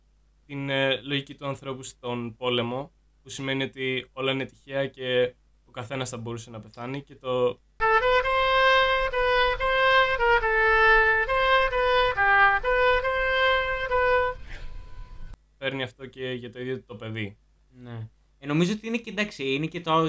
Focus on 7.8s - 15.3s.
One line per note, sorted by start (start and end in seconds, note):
7.80 8.01 A4
8.01 8.22 B4
8.23 9.10 C5
9.12 9.55 B4
9.59 10.18 C5
10.18 10.40 A#4
10.41 11.27 A4
11.27 11.70 C5
11.71 12.14 B4
12.16 12.59 G4
12.63 13.02 B4
13.02 13.89 C5
13.89 14.33 B4